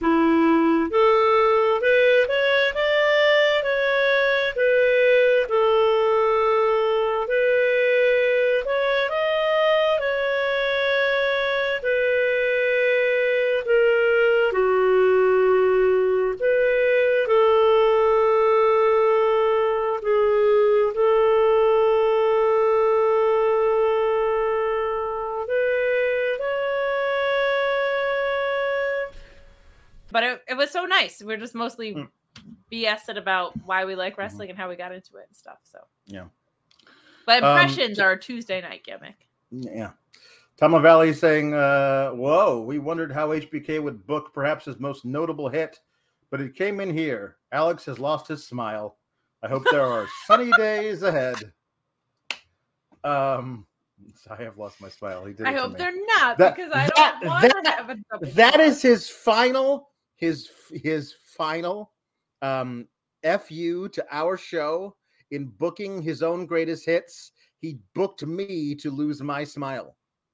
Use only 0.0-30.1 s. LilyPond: \new Staff \with { instrumentName = "clarinet" } { \time 4/4 \tempo 4 = 66 e'4 a'4 b'8 cis''8 d''4 | cis''4 b'4 a'2 | b'4. cis''8 dis''4 cis''4~ | cis''4 b'2 ais'4 |
fis'2 b'4 a'4~ | a'2 gis'4 a'4~ | a'1 | b'4 cis''2. | }